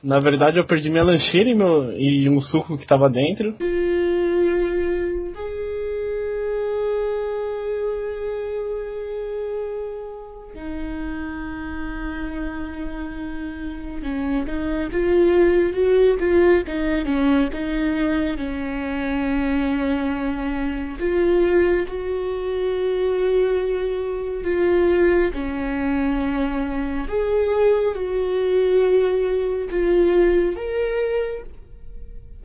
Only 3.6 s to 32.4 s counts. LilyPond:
\new Staff \with { instrumentName = "viola" } { \time 4/4 \tempo 4 = 69 f'2 gis'2~ | gis'1 | dis'1 | cis'8 dis'8 f'4 fis'8 f'8 dis'8 cis'8 |
dis'4 cis'2. | f'4 fis'2. | f'4 cis'2 gis'4 | fis'2 f'4 ais'4 | }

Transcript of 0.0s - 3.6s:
Na verdade, eu perdi minha lancheira e, meu, e um suco que tava dentro.